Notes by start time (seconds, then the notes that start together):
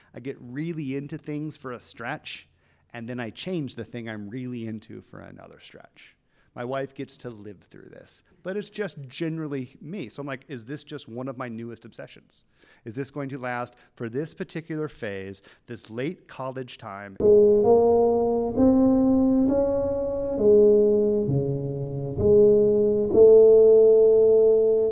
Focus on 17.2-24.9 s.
17.20 G#3
17.63 A#3
18.56 C4
19.48 C#4
20.37 G#3
21.27 C#3
22.18 G#3
23.13 A3